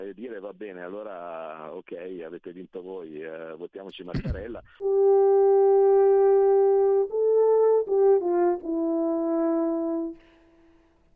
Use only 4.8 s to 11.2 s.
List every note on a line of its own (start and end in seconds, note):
4.80 7.08 G4
7.10 7.86 A4
7.87 8.20 G4
8.20 8.58 F4
8.63 10.15 E4